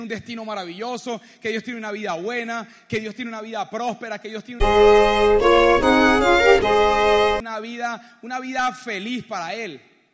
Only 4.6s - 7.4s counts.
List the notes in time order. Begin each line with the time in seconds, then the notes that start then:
4.60 G#3 G#4 C5 D#5
5.40 A#3 F4 C#5
5.78 C4 D#4 G#4 F#5
6.18 C#4 F4 F5
6.39 G4 A#4
6.59 G#3 G#4 C5 D#5